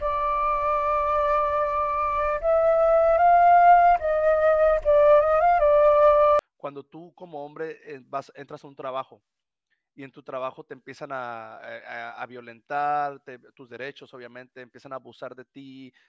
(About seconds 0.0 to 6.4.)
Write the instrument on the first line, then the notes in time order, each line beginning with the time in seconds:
flute
0.00 D5
2.40 E5
3.17 F5
3.99 D#5
4.84 D5
5.20 D#5
5.40 F5
5.59 D5